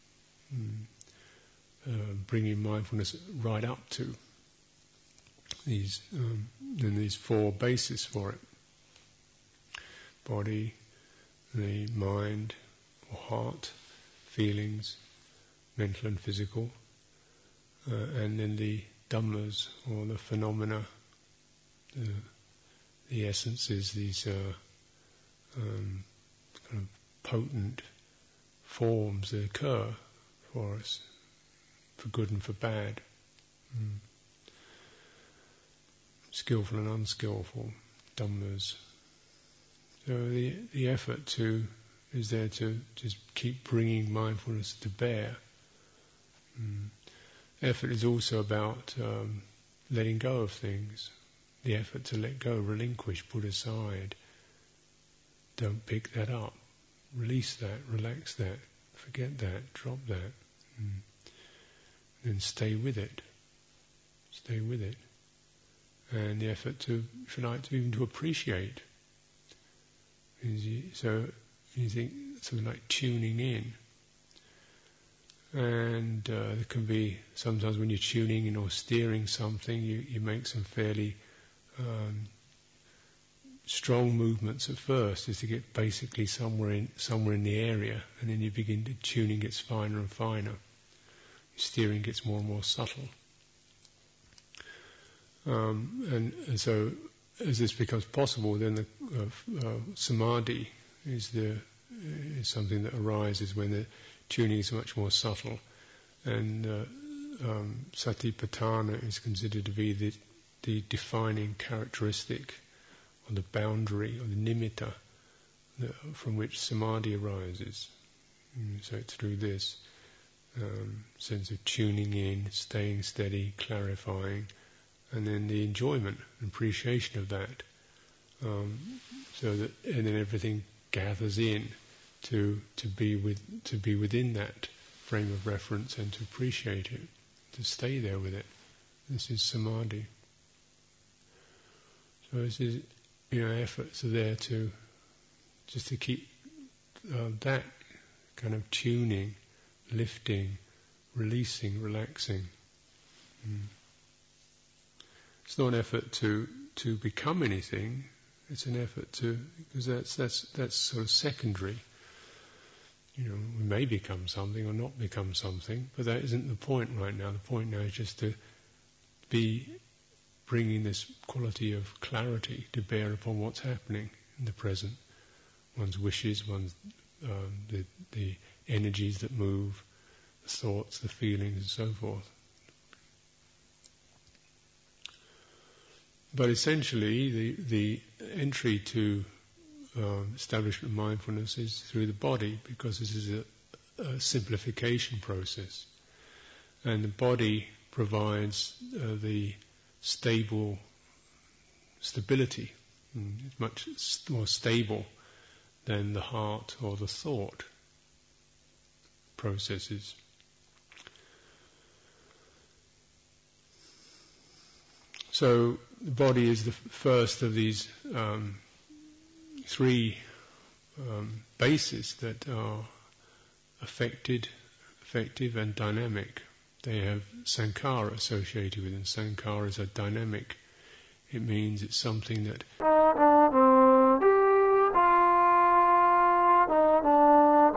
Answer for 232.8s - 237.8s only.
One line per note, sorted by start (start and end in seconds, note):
232.80 233.15 D#4
233.16 233.51 D4
233.51 234.20 C4
234.20 234.91 G4
234.94 236.68 F4
236.68 237.03 D#4
237.03 237.73 D4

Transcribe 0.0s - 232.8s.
mm, uh, bringing mindfulness right up to these um, and these four bases for it: body, the mind or heart, feelings, mental and physical, uh, and then the dhammas or the phenomena, the, the essences, these uh, um, kind of potent forms that occur for us, for good and for bad, mm. skillful and unskillful, dhammas. So the the effort to is there to just keep bringing mindfulness to bear. Mm. Effort is also about um, letting go of things. The effort to let go, relinquish, put aside. Don't pick that up release that, relax that, forget that, drop that, and mm. then stay with it. Stay with it. And the effort to, if you like, to even to appreciate. So you think something like tuning in. And uh, there can be sometimes when you're tuning in or steering something, you, you make some fairly um, strong movements at first is to get basically somewhere in somewhere in the area, and then you begin to tuning gets finer and finer. Steering gets more and more subtle. Um, and, and, so, as this becomes possible, then the uh, uh, samadhi is the is something that arises when the tuning is much more subtle, and uh, um, satipatthana is considered to be the the defining characteristic on the boundary or the nimitta from which samadhi arises. Mm, so it's through this um, sense of tuning in, staying steady, clarifying, and then the enjoyment and appreciation of that. Um, so that and then everything gathers in to to be with to be within that frame of reference and to appreciate it, to stay there with it. This is samadhi. So this is you know, efforts are there to just to keep uh, that kind of tuning, lifting, releasing, relaxing. Mm. It's not an effort to to become anything. It's an effort to because that's that's that's sort of secondary. You know, we may become something or not become something, but that isn't the point right now. The point now is just to be bringing this quality of clarity to bear upon what's happening in the present, one's wishes, one's um, the, the energies that move, the thoughts, the feelings, and so forth. But essentially, the the entry to um, establishment of mindfulness is through the body because this is a, a simplification process, and the body provides uh, the stable stability, mm, much more stable than the heart or the thought processes. So the body is the first of these um, three um, bases that are affected, effective, and dynamic. They have sankhara associated with them. Sankhara is a dynamic. It means it's something that